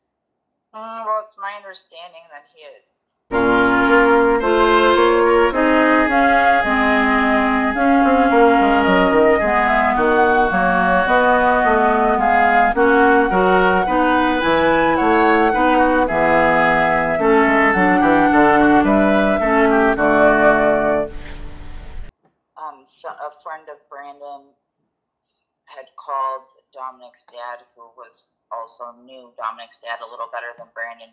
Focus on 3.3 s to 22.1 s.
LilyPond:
<<
  \new Staff \with { instrumentName = "flute" } { \time 4/4 \tempo 4 = 108 ais'2 c''4 cis''4 | dis''4 f''4 dis''2 | f''2 dis''4. e''8 | fis''4 cis''4 dis''2 |
f''4 fis''2. | gis''4 fis''2 e''4~ | e''2 fis''2 | e''2 d''2 | }
  \new Staff \with { instrumentName = "oboe" } { \time 4/4 f'2 c''4. ais'8 | gis'1~ | gis'4 ais'2 gis'4 | fis'1 |
gis'4 fis'4 ais'4 b'4~ | b'4 cis''4 b'8 fis'8 gis'4~ | gis'4 a'4. g'8 a'8 fis'8 | b'4 a'8 g'8 fis'2 | }
  \new Staff \with { instrumentName = "clarinet" } { \time 4/4 cis'2 f'2 | dis'4 cis'4 c'2 | cis'2. b4~ | b4 ais4 b2~ |
b4 cis'4 fis'4 dis'4 | e'2 dis'4 b4~ | b4 cis'4 d'2~ | d'4 cis'4 a2 | }
  \new Staff \with { instrumentName = "bassoon" } { \time 4/4 ais,4 ais4 a4 ais4 | c'4 cis'4 gis2 | cis'8 c'8 ais8 gis8 fis8 dis8 gis4 | dis4 fis4 b4 a4 |
gis4 ais4 fis4 b4 | e4 a4 b4 e4~ | e4 a8 gis8 fis8 e8 d4 | g4 a4 d2 | }
>>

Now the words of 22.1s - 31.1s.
um, so, a friend of Brandon had called Dominic's dad, who was also knew Dominic's dad a little better than Brandon